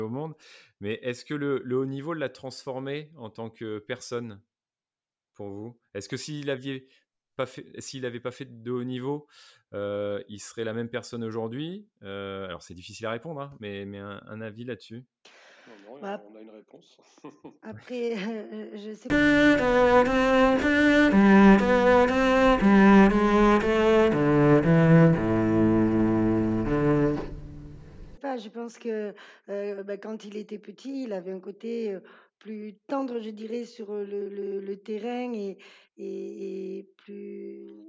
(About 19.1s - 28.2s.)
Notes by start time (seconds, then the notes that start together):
19.10 D4
19.58 B3
20.06 C4
20.62 D4
21.12 G3
21.59 B3
22.08 C4
22.60 G3
23.10 G#3
23.61 A3
24.13 D3
24.64 E3
25.16 A2
26.65 D3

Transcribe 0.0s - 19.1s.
au monde. Mais est-ce que le, haut niveau l'a transformé en tant que personne pour vous? Est-ce que s'il avait pas fait, s'il n'avait pas fait de haut niveau, euh, il serait la même personne aujourd'hui? Euh, Alors c'est difficile à répondre, hein, mais un avis là-dessus? Bah, on a une réponse. Après, euh, je sais